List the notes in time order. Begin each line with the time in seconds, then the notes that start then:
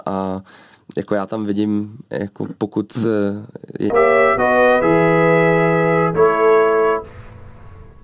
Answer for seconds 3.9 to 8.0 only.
3.90 A#3 G4 C#5 E5
4.36 B3 F#4 B4 D#5
4.81 E3 G#4 E5
6.13 A3 E4 A4 C#5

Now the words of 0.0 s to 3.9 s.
a jako já tam vidím, jako pokud je